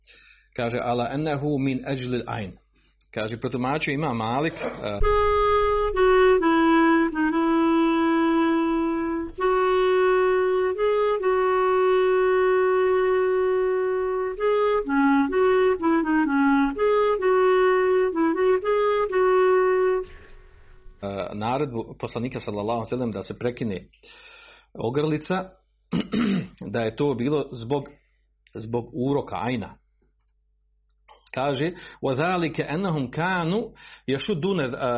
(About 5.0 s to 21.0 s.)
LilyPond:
\new Staff \with { instrumentName = "clarinet" } { \time 4/4 \tempo 4 = 128 gis'2 fis'4 e'4~ | e'8 dis'8 e'2.~ | e'4~ e'16 fis'2~ fis'8.~ | fis'16 gis'4 fis'2~ fis'8.~ |
fis'1 | gis'4 cis'4 fis'4 e'8 dis'8 | cis'4 gis'4 fis'2 | e'8 fis'8 gis'4 fis'2 | }